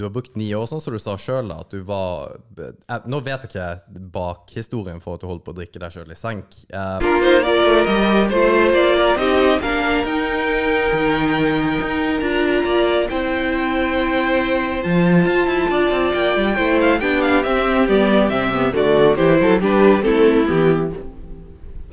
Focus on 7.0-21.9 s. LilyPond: <<
  \new Staff \with { instrumentName = "violin" } { \time 4/4 \tempo 4 = 138 ais'8 c''8 d''4 dis''4 c''4 | d''4 dis''4 f''4 g''4~ | g''1 | ais''2 g''2~ |
g''2 a''2~ | a''4 g''4. f''8 g''8 f''8 | e''4 d''4 e''4 d''4 | c''4 b'4 a'4 g'4 | }
  \new Staff \with { instrumentName = "violin" } { \time 4/4 f'4 ais'2 c''4~ | c''8 ais'8 g'4 ais'2~ | ais'1~ | ais'4 d''4 c''2~ |
c''1 | d''2 c''4 g'4~ | g'2. fis'4 | g'8 a'8 g'4 e'2 | }
  \new Staff \with { instrumentName = "viola" } { \time 4/4 d'8 dis'8 f'4 g'4 f'4~ | f'4 dis'4 d'4 dis'4~ | dis'1 | f'2 e'2~ |
e'2 f'2~ | f'2 e'4 d'4 | c'4 b4 c'8 b8 a4 | e'4 d'4 c'4 b4 | }
  \new Staff \with { instrumentName = "cello" } { \time 4/4 ais4. a8 g4 a4 | ais4 c'4 ais4 dis'4~ | dis'4 dis2 dis'4 | d'4 ais4 c'2~ |
c'2 f4 f'8 e'8 | d'8 c'8 ais8 g8 a4 b4 | c'4 g4 c4 d4 | e8 fis8 g4 a4 e4 | }
>>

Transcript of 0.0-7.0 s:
har brukt ni år, sånn som du sa sjøl, at du var jeg, Nå vet jeg ikke bakhistorien for at du holdt på å drikke deg sjøl i senk, eh,